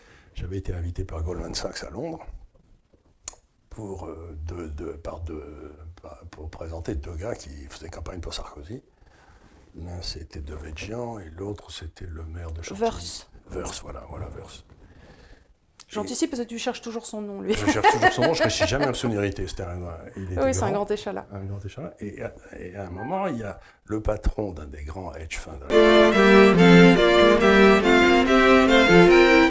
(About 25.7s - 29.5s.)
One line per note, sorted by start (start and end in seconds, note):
25.70 26.12 A3
25.70 26.13 A3
25.70 26.13 F4
25.70 26.11 D5
26.11 26.52 G3
26.11 26.56 A#3
26.11 26.56 G4
26.11 26.54 E5
26.52 26.94 F3
26.52 26.96 A4
26.52 26.95 F5
26.58 26.96 C4
26.95 27.81 A#3
26.95 27.18 A#3
26.95 27.38 F4
26.95 27.37 D5
27.20 27.41 G#3
27.40 27.79 G3
27.40 27.83 G4
27.40 27.82 E5
27.79 28.01 A3
27.79 28.87 C4
27.79 28.25 F4
27.79 28.25 F5
28.05 28.26 A#3
28.26 28.66 C4
28.26 28.69 G4
28.26 28.67 E5
28.66 28.87 A3
28.66 28.87 C5
28.66 29.09 F5
28.87 29.06 F3
28.87 29.29 F4
28.87 29.07 A4
29.06 29.48 C4
29.06 29.50 A#4
29.06 29.50 G5
29.29 29.50 E4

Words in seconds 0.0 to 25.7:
j'avais été invité par Goldman Sachs à Londres pour, euh, par pour présenter deux gars qui faisaient campagne pour Sarkozy. L'un c'était Devedjian et l'autre c'était le maire de Chantilly. Verse. Verse, voilà, voilà, Verse. J'anticipe parce que tu cherches toujours son nom, lui. Je cherche toujours son nom, je ne réussis jamais à me souvenir. C'était un, il était oui, c'est un grand, échalas. un grand échalas. Et, et à un moment, il y a le patron d'un des grands hedge funds à